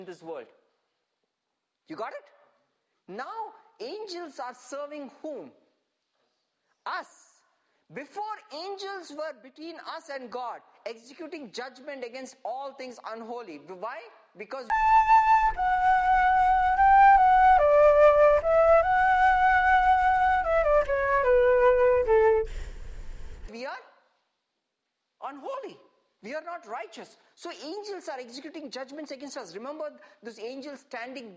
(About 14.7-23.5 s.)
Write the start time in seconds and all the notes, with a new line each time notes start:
14.70 A5
15.56 F#5
16.77 G5
17.17 F#5
17.58 D5
18.42 E5
18.82 F#5
20.44 E5
20.63 D5
20.86 C#5
21.23 B4
22.05 A4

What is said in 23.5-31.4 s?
we are unholy. We are not righteous. So angels are executing judgments against us. Remember those angels standing